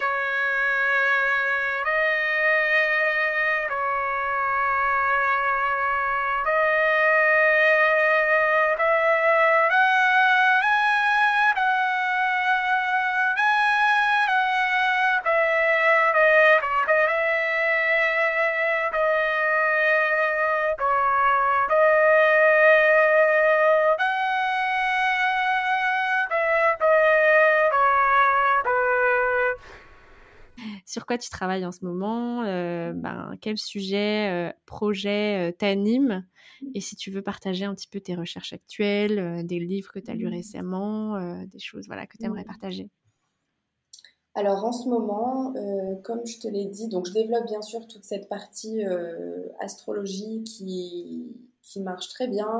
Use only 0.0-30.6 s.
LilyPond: \new Staff \with { instrumentName = "trumpet" } { \time 4/4 \tempo 4 = 65 cis''2 dis''2 | cis''2. dis''4~ | dis''4. e''4 fis''4 gis''8~ | gis''8 fis''2 gis''4 fis''8~ |
fis''8 e''4 dis''8 cis''16 dis''16 e''4.~ | e''8 dis''2 cis''4 dis''8~ | dis''2 fis''2~ | fis''8 e''8 dis''4 cis''4 b'4 | }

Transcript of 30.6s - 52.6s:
sur quoi tu travailles en ce moment, euh, ben, quel sujet, projet t'anime, et si tu veux partager un petit peu tes recherches actuelles, des livres que tu as lus mmh. récemment, des choses voilà, que tu aimerais mmh. partager. Alors en ce moment, comme je te l'ai dit, donc je développe bien sûr toute cette partie astrologie qui, qui marche très bien.